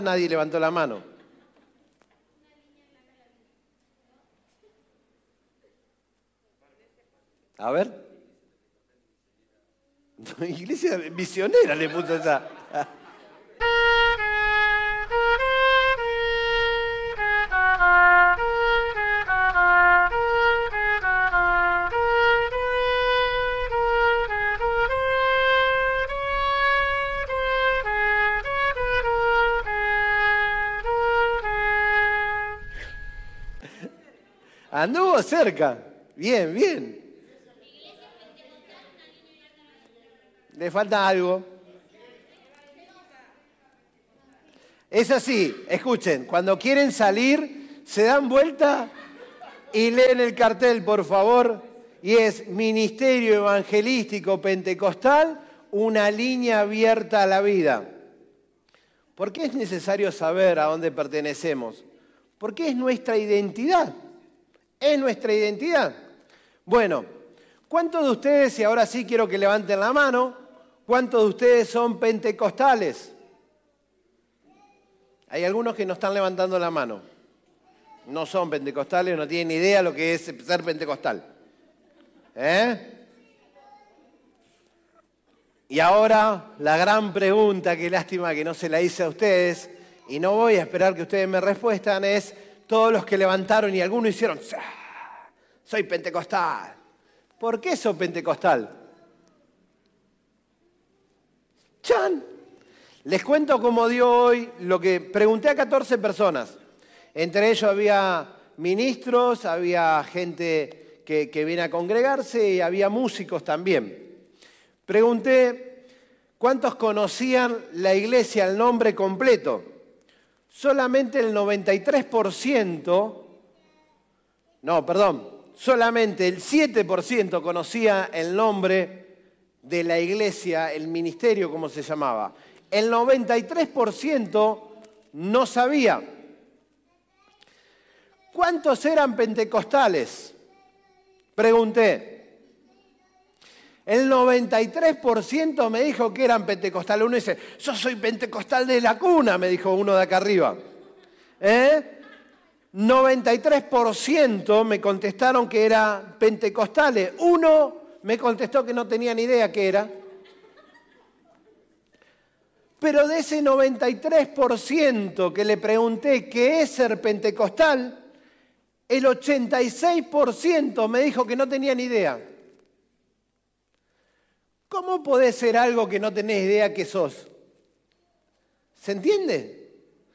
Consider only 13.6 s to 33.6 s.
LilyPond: \new Staff \with { instrumentName = "oboe" } { \time 4/4 \tempo 4 = 101 ais'4 gis'4. ais'8 c''4 | ais'2 gis'8 fis'8 f'4 | ais'4 gis'8 fis'8 f'4 ais'4 | gis'8 fis'8 f'4 ais'4 b'4~ |
b'4 ais'4 gis'8 ais'8 c''4~ | c''4 cis''2 c''4 | gis'4 cis''8 b'8 ais'4 gis'4~ | gis'4 ais'4 gis'2 | }